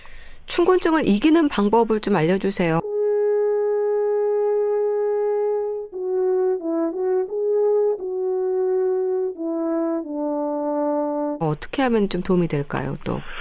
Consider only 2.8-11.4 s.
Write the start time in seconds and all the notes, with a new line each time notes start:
2.80 G#4
5.92 F#4
6.59 E4
6.92 F#4
7.28 G#4
7.98 F#4
9.35 E4
10.03 D4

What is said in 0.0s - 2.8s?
춘곤증을 이기는 방법을 좀 알려주세요.